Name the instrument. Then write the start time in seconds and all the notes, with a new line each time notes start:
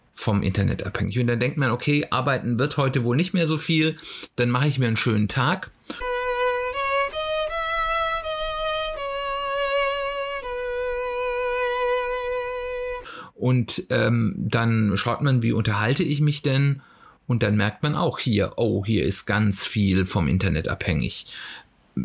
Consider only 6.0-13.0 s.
violin
6.00 B4
6.72 C#5
7.12 D#5
7.49 E5
8.22 D#5
8.96 C#5
10.42 B4